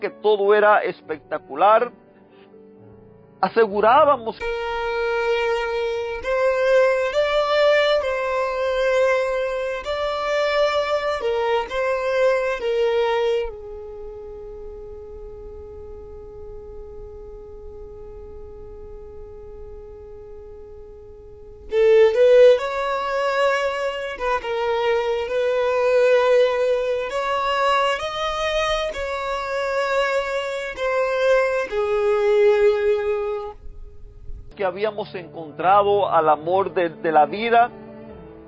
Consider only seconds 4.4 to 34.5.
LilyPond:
\new Staff \with { instrumentName = "violin" } { \time 4/4 \tempo 4 = 66 ais'2 c''4 d''4 | c''2 d''4. ais'8 | c''4 ais'4 gis'2~ | gis'1~ |
gis'2. a'8 b'8 | cis''4.~ cis''16 b'16 ais'4 b'4~ | b'4 cis''4 dis''4 cis''4~ | cis''4 c''4 gis'2 | }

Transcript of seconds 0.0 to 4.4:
que todo era espectacular. Asegurábamos